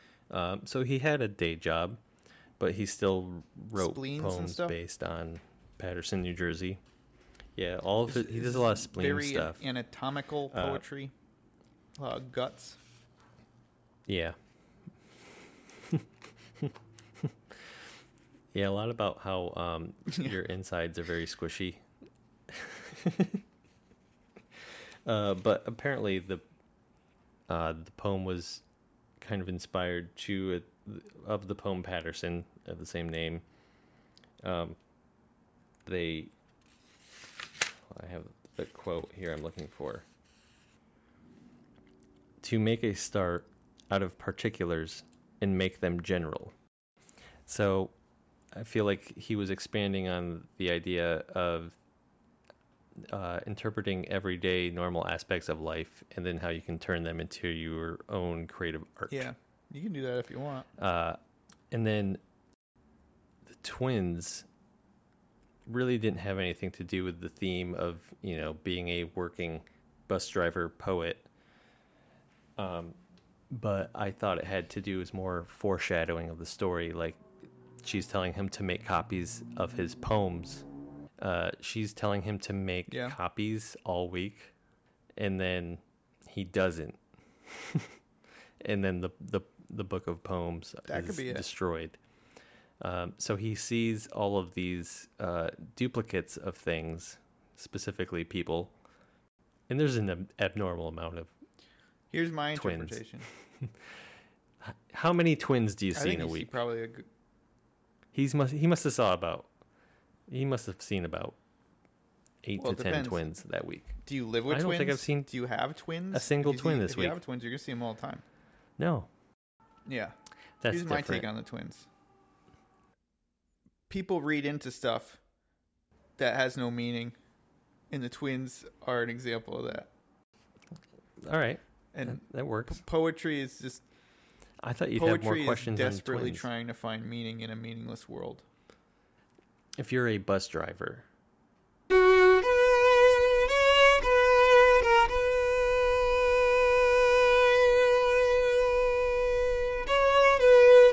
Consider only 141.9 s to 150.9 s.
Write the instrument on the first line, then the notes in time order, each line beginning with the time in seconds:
violin
141.90 F#4
142.42 B4
143.48 C#5
144.02 B4
144.82 A#4
145.08 B4
149.87 C#5
150.39 B4